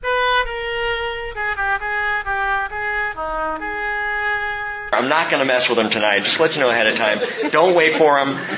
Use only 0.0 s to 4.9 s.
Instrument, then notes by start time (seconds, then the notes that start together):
oboe
0.03 B4
0.45 A#4
1.35 G#4
1.56 G4
1.80 G#4
2.24 G4
2.70 G#4
3.15 D#4
3.59 G#4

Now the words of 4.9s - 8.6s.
I'm not going to mess with them tonight. Just let you know ahead of time. Don't wait for them.